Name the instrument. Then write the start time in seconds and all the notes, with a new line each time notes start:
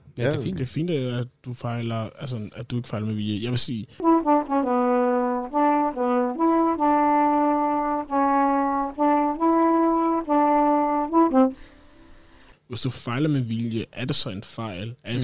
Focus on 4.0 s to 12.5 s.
saxophone
4.00 E4
4.22 D4
4.46 C#4
4.63 B3
5.50 D4
5.93 B3
6.35 E4
6.76 D4
8.06 C#4
8.95 D4
9.36 E4
10.24 D4
11.09 E4
11.31 C4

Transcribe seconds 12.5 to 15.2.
hvis du fejler med vilje, er det så en fejl? Er det mm.